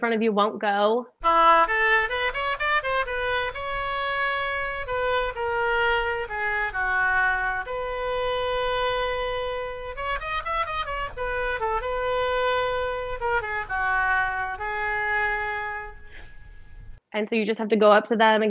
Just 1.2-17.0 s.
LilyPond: \new Staff \with { instrumentName = "oboe" } { \time 4/4 \tempo 4 = 130 e'4 a'4 b'8 cis''8 d''8 c''8 | b'4 cis''2. | b'4 ais'2 gis'4 | fis'2 b'2~ |
b'2. cis''8 dis''8 | e''8 dis''8 cis''8 b'4 a'8 b'4~ | b'2 ais'8 gis'8 fis'4~ | fis'4 gis'2. | }